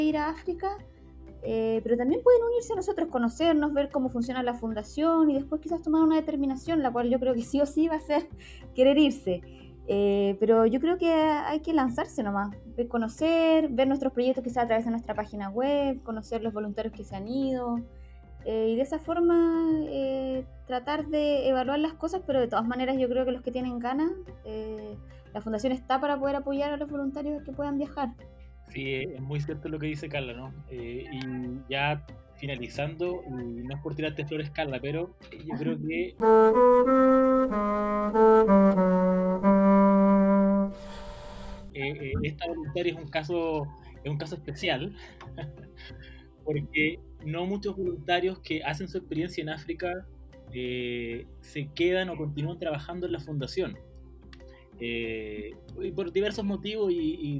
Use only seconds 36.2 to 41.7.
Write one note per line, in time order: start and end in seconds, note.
36.20 36.52 A3
36.52 36.84 B3
36.84 37.48 C4
37.50 38.12 G#3
38.12 38.44 A3
38.46 38.74 G3
38.74 39.38 F#3
39.42 40.69 G3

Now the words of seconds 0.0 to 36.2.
ir a África, Eh, pero también pueden unirse a nosotros, conocernos, ver cómo funciona la fundación y después quizás tomar una determinación, la cual yo creo que sí o sí va a ser querer irse. Eh, pero yo creo que hay que lanzarse nomás, conocer, ver nuestros proyectos quizás a través de nuestra página web, conocer los voluntarios que se han ido eh, y de esa forma tratar de evaluar las cosas, pero de todas maneras yo creo que los que tienen ganas, la fundación está para poder apoyar a los voluntarios que puedan viajar. Sí, es muy cierto lo que dice Carla, ¿no? Eh, y ya finalizando, y no es por tirarte flores, Carla, pero yo creo que eh,